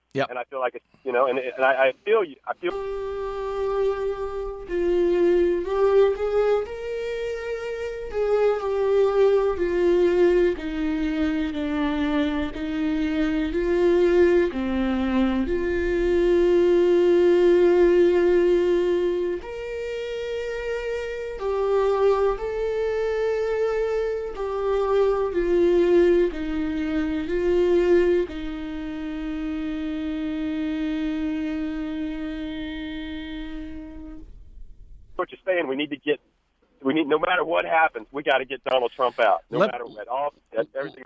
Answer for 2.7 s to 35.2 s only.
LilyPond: \new Staff \with { instrumentName = "viola" } { \time 4/4 \tempo 4 = 61 g'2 f'4 g'8 gis'8 | ais'4. gis'8 g'4 f'4 | dis'4 d'4 dis'4 f'4 | c'4 f'2.~ |
f'4 ais'2 g'4 | a'2 g'4 f'4 | dis'4 f'4 dis'2~ | dis'1 | }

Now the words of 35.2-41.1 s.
what you're saying. We need to get. We need, no matter what happens, we got to get Donald Trump out. No Let- matter what, all everything.